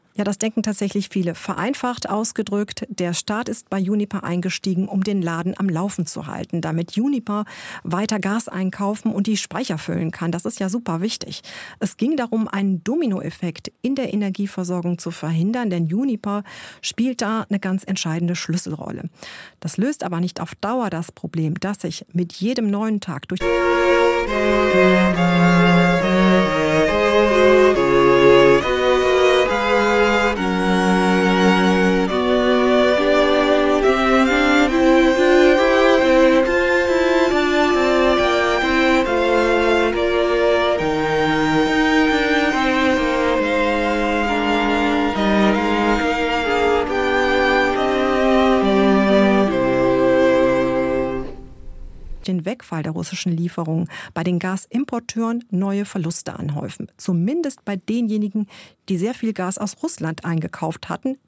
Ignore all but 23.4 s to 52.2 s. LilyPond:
<<
  \new Staff \with { instrumentName = "violin" } { \time 4/4 \tempo 4 = 69 cis''4 dis''4 f''4 dis''4~ | dis''4 cis''4 dis''4 f''4 | fis''2 d''2 | e''8 f''8 g''2 a''4~ |
a''4 g''4 f''4 d''4 | g''2. f''4~ | f''4 dis''8 f''4. g''4 | dis''4 d''4 c''2 | }
  \new Staff \with { instrumentName = "violin" } { \time 4/4 ais'4 c''4 cis''2 | c''4 gis'4 b'2 | ais'2 fis'4 g'4~ | g'4 c''2. |
d''4. c''4. ais'4~ | ais'2 c''2 | ais'2~ ais'8 gis'8 g'4~ | g'1 | }
  \new Staff \with { instrumentName = "viola" } { \time 4/4 f'4 fis'4 gis'4 ais'4 | gis'8 fis'8 f'4 fis'4 gis'4 | cis'2 b4 d'4 | c'8 d'8 e'8 f'8 g'8 e'8 f'4~ |
f'4. e'8 f'2 | dis'1 | d'4 dis'4. d'4.~ | d'8 c'4 b8 e'2 | }
  \new Staff \with { instrumentName = "cello" } { \time 4/4 ais4 gis8 fis8 f4 fis8 dis8 | gis4 cis4 b8 ais8 gis4 | fis2 b2 | c'4. d'8 e'8 c'8 f'8 e'8 |
d'8 c'8 ais8 c'8 a4 ais4 | dis4 dis'8 d'8 c'8 ais8 gis4~ | gis4 g8 gis8 ais4 b4 | c'4 g4 c2 | }
>>